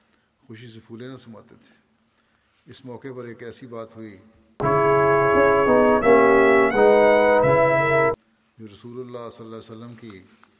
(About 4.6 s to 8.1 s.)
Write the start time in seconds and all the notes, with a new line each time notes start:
4.60 C#3 E4 G#4 C#5
5.34 C#4
5.66 B3 D#4
6.01 A#3 C#4 G4 E5
6.70 G#3 D#4 B4 F#5
7.42 C#3 E4 E5
7.79 A#4